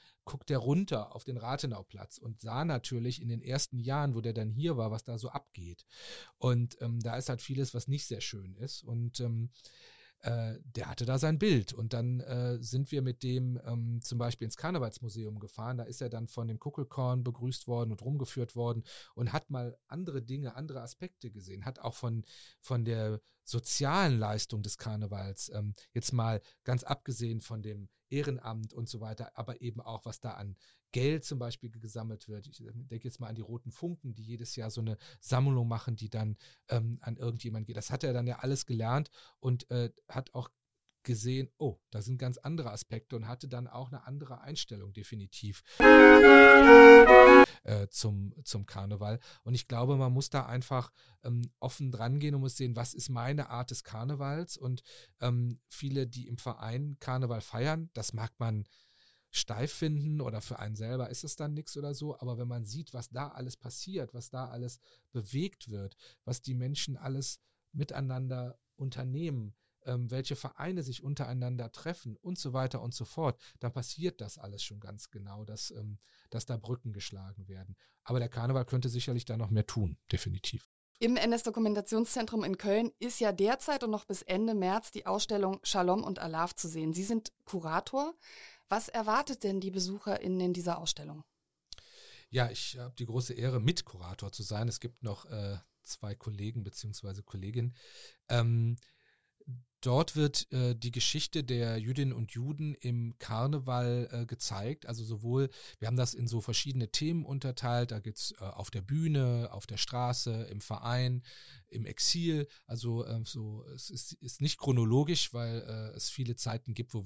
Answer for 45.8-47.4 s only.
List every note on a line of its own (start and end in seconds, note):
45.80 46.22 C4
45.80 46.21 D#4
45.80 46.62 G#4
45.80 45.99 G#5
45.99 46.20 F#5
46.21 47.04 C#4
46.21 46.66 C#4
46.21 46.63 F5
46.62 47.05 A#3
46.62 47.03 A#4
46.62 47.05 F#5
47.05 47.25 B3
47.05 47.44 B3
47.05 47.44 F#4
47.05 47.26 D#5
47.26 47.44 C#4
47.26 47.44 G#5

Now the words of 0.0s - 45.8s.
guckt der runter auf den Rathenauplatz und sah natürlich in den ersten Jahren, wo der dann hier war, was da so abgeht. Und ähm, da ist halt vieles, was nicht sehr schön ist. Und ähm, äh, der hatte da sein Bild. Und dann äh, sind wir mit dem ähm, zum Beispiel ins Karnevalsmuseum gefahren. Da ist er dann von dem Kuckelkorn begrüßt worden und rumgeführt worden und hat mal andere Dinge, andere Aspekte gesehen, hat auch von, von der sozialen Leistung des Karnevals, ähm, jetzt mal ganz abgesehen von dem Ehrenamt und so weiter, aber eben auch, was da an Geld zum Beispiel gesammelt wird. Ich denke jetzt mal an die Roten Funken, die jedes Jahr so eine Sammlung machen, die dann ähm, an irgendjemand geht. Das hat er dann ja alles gelernt und äh, hat auch gesehen, oh, da sind ganz andere Aspekte und hatte dann auch eine andere Einstellung definitiv